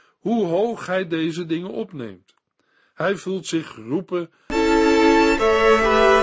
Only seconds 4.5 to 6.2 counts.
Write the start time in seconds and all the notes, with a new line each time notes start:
4.50 C#4 E4 A4 A5
5.38 A3 A4 C#5 E5
5.81 G4 B4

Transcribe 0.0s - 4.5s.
hoe hoog hij deze dingen opneemt. Hij voelt zich geroepen